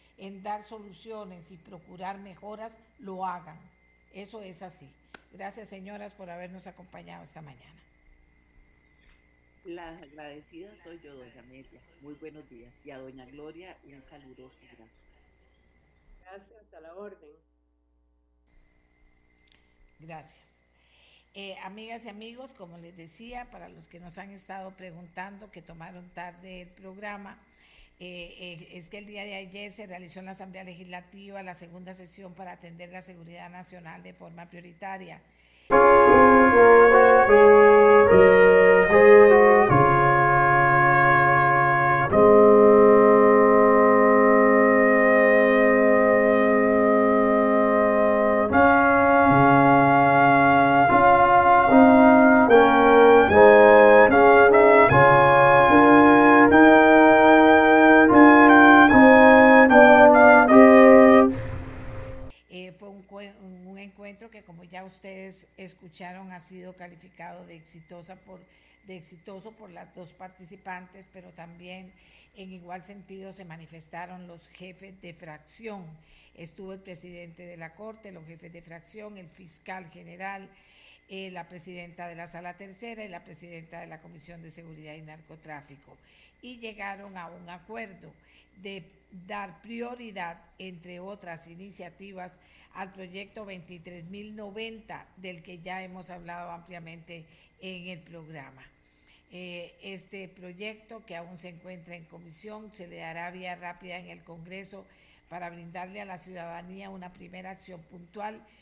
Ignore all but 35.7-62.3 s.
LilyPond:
<<
  \new Staff \with { instrumentName = "trumpet" } { \time 4/4 \tempo 4 = 75 cis''2. dis''4~ | dis''4 cis''2. | dis''1~ | dis''1 |
f''1~ | f''4 g''4 gis''4 f''8 e''8 | gis''2 g''2 | gis''8 g''8 gis''4 g''8 f''8 dis''4 | }
  \new Staff \with { instrumentName = "horn" } { \time 4/4 gis'4 ais'8 c''8 cis''2 | c''4 gis'2.~ | gis'1~ | gis'1~ |
gis'1~ | gis'4 ais'4 c''4 gis'4 | cis''4 ais'2.~ | ais'4 c''4 d''4 c''4 | }
  \new Staff \with { instrumentName = "trombone" } { \time 4/4 f'4. fis'8 gis'4 ais'4 | gis'8 fis'8 f'2. | c'1~ | c'1 |
cis'2. f'4 | dis'4 cis'4 dis'4 cis'8 dis'8 | f'2 dis'2 | f'4 dis'4 d'4 g'4 | }
  \new Staff \with { instrumentName = "tuba" } { \time 4/4 cis'8 c'8 ais4 gis4 fis4 | gis4 cis2. | gis1~ | gis1 |
cis'4 cis2 cis'4 | c'4 ais4 gis4 cis'4 | cis4 d'4 dis'2 | d'4 c'4 b4 c'4 | }
>>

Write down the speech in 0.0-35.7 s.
en dar soluciones y procurar mejoras lo hagan. Eso es así. Gracias, señoras, por habernos acompañado esta mañana. La agradecida soy yo, doña Amelia. Muy buenos días. Y a doña Gloria, un caluroso abrazo. Gracias, a la orden. Gracias. Eh, amigas y amigos, como les decía, para los que nos han estado preguntando que tomaron tarde el programa, eh, eh, es que el día de ayer se realizó en la Asamblea Legislativa la segunda sesión para atender la seguridad nacional de forma prioritaria.